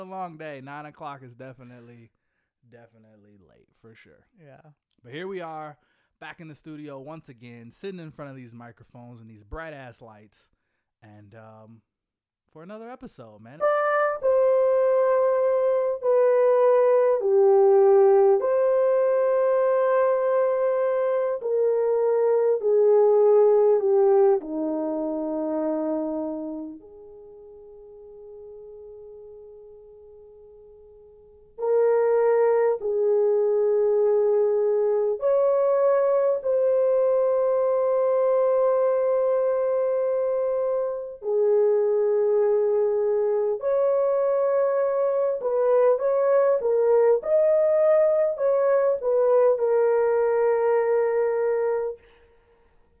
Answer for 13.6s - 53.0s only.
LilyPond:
\new Staff \with { instrumentName = "horn" } { \time 4/4 \tempo 4 = 50 d''8 c''4. b'4 g'4 | c''2~ c''8 ais'4 gis'8~ | gis'8 g'8 dis'2 gis'4~ | gis'2. ais'4 |
gis'2 cis''4 c''4~ | c''2. gis'4~ | gis'4 cis''4. b'8 cis''8 ais'8 | dis''4 cis''8 b'8 ais'2 | }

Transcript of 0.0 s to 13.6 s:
long day, nine o'clock is definitely, definitely late for sure. Yeah. But here we are, back in the studio once again, sitting in front of these microphones and these bright ass lights, and um, for another episode, man,